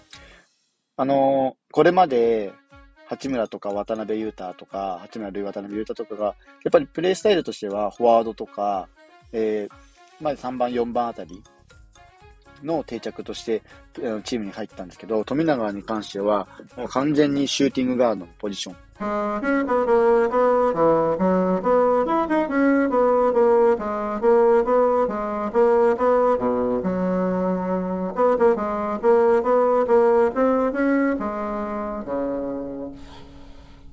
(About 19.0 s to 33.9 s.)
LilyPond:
\new Staff \with { instrumentName = "bassoon" } { \time 4/4 \tempo 4 = 138 gis4 cis'8 b8 ais4 b4 | e4 fis4 b4 e'8 dis'8 | cis'4 b4 ais4 gis4 | ais4 b4 gis4 ais4 |
b4 b,4 fis2~ | fis4 b8 ais8 gis4 ais4 | b4 ais4 c'4 cis'4 | gis2 cis2 | }